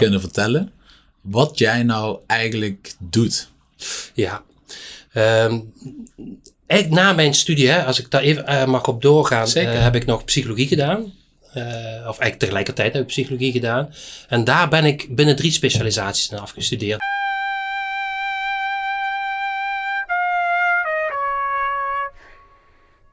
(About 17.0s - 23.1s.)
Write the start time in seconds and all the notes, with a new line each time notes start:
17.00 G5
20.08 F5
20.84 D#5
21.10 C#5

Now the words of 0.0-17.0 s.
kunnen vertellen wat jij nou eigenlijk doet? Ja. Ehm, eigenlijk na mijn studie, hè, als ik daar even eh, mag op doorgaan, eh, heb ik nog psychologie gedaan. Eh, of eigenlijk tegelijkertijd heb ik psychologie gedaan. En daar ben ik binnen drie specialisaties in afgestudeerd.